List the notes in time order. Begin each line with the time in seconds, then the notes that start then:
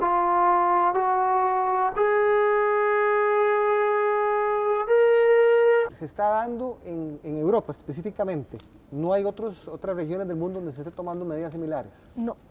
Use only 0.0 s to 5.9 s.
0.00 F4
0.93 F#4
1.95 G#4
4.87 A#4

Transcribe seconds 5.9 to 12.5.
se está dando en, Europa específicamente. No hay otros, otras regiones del mundo donde se esté tomando medidas similares. No,